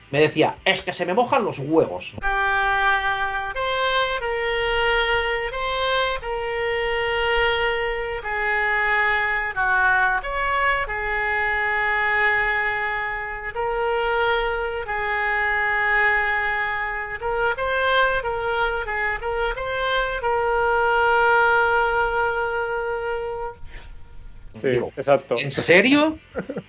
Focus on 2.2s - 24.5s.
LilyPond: \new Staff \with { instrumentName = "oboe" } { \time 4/4 \tempo 4 = 90 g'2 c''4 ais'4~ | ais'4 c''4 ais'2~ | ais'4 gis'2 fis'4 | cis''4 gis'2.~ |
gis'4 ais'2 gis'4~ | gis'2~ gis'8 ais'8 c''4 | ais'4 gis'8 ais'8 c''4 ais'4~ | ais'1 | }